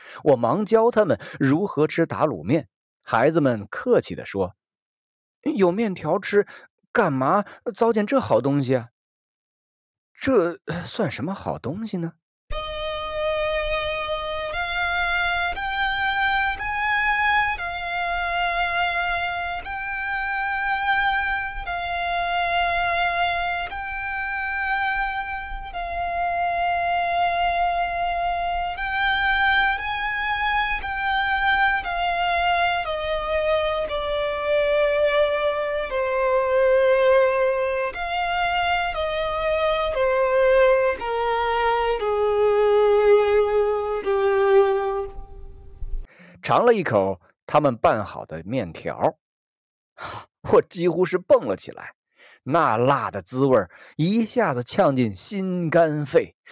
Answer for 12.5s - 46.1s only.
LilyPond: \new Staff \with { instrumentName = "violin" } { \time 4/4 \tempo 4 = 59 dis''2 f''4 g''4 | gis''4 f''2 g''4~ | g''4 f''2 g''4~ | g''4 f''2. |
g''4 gis''4 g''4 f''4 | dis''4 d''2 c''4~ | c''4 f''4 dis''4 c''4 | ais'4 gis'2 g'4 | }